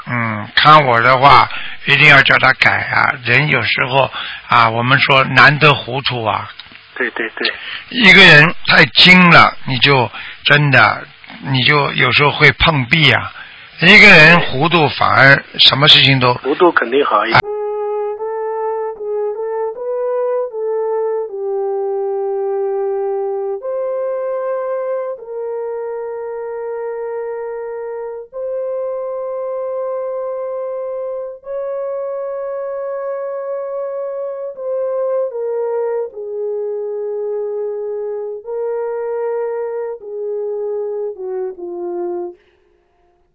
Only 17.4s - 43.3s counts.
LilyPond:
\new Staff \with { instrumentName = "horn" } { \time 4/4 \tempo 4 = 77 gis'4 a'4 gis'8 a'8 b'4 | a'4 g'2. | c''2 ais'2~ | ais'2 c''2~ |
c''2 cis''2~ | cis''2 c''4 ais'4 | gis'2. ais'4~ | ais'4 gis'4. fis'8 f'4 | }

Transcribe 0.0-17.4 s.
嗯，看我的话，一定要叫他改啊。人有时候啊，我们说难得糊涂啊，对对对，一个人太精了，你就真的，你就有时候会碰壁啊。一个人糊涂，反而什么事情都，糊涂肯定好一点。